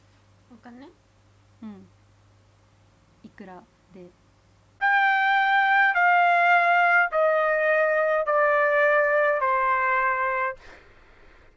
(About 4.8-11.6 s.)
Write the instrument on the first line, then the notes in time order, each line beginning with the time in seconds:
trumpet
4.80 G5
5.94 F5
7.11 D#5
8.26 D5
9.40 C5